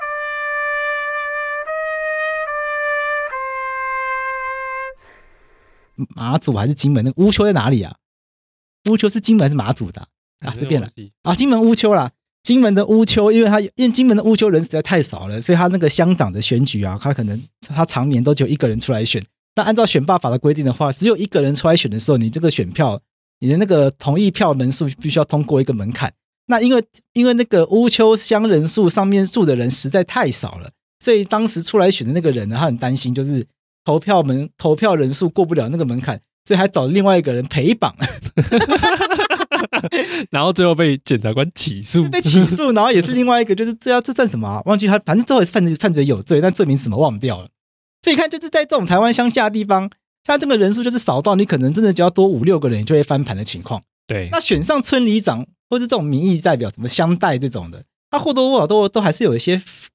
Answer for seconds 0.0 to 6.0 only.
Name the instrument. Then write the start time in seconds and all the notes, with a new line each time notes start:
trumpet
0.00 D5
1.66 D#5
2.46 D5
3.31 C5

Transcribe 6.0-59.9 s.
马祖还是金门，那个乌丘在哪里啊？乌丘是金门还是马祖的啊？随便了啊，金门乌丘啦。金门的乌丘，因为他因为金门的乌丘人实在太少了，所以他那个乡长的选举啊，他可能他常年都只有一个人出来选。那按照选罢法的规定的话，只有一个人出来选的时候，你这个选票，你的那个同意票人数必须要通过一个门槛。那因为因为那个乌丘乡人数上面住的人实在太少了，所以当时出来选的那个人呢，他很担心，就是投票门投票人数过不了那个门槛，所以还找另外一个人陪绑。然后最后被检察官起诉，被起诉，然后也是另外一个，就是这要这算什么啊？忘记他，反正最后也是犯罪，犯罪有罪，但罪名什么忘掉了。所以看，就是在这种台湾乡下的地方，像这个人数就是少到你可能真的只要多五六个人就会翻盘的情况。对，那选上村里长或是这种民意代表，什么乡代这种的，他或多或少都都还是有一些